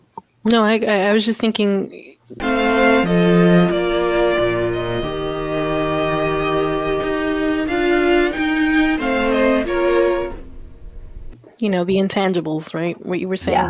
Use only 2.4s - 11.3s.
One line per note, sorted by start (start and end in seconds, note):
2.40 3.02 A3
2.40 3.06 C4
2.40 3.06 C5
2.40 3.05 F5
3.02 3.68 F3
3.02 5.02 F4
3.02 3.72 A4
3.02 3.71 D#5
3.70 4.36 A#3
3.70 8.97 A#4
3.70 4.70 D5
4.38 5.02 A#2
4.73 7.67 D#5
5.02 7.00 D#3
5.02 7.66 G4
7.02 7.67 D#4
7.67 8.33 D4
7.67 8.31 F4
7.67 8.32 F5
8.31 8.97 D#4
8.31 8.98 G5
8.37 8.99 D#4
8.97 9.64 A3
8.97 9.64 C4
8.97 9.63 C5
8.97 9.31 F5
9.31 9.63 D#5
9.64 10.30 A#3
9.64 10.31 F4
9.64 10.33 A#4
9.64 10.33 C#5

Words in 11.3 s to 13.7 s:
you know, the intangibles, right? What you were saying yeah.